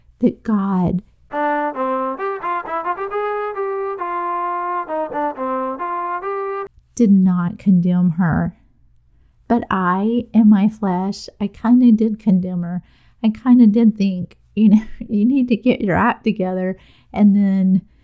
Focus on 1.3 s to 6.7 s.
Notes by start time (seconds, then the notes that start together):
1.31 D4
1.74 C4
2.18 G4
2.42 F4
2.66 E4
2.84 F4
2.96 G4
3.10 G#4
3.54 G4
3.98 F4
4.87 D#4
5.12 D4
5.36 C4
5.78 F4
6.22 G4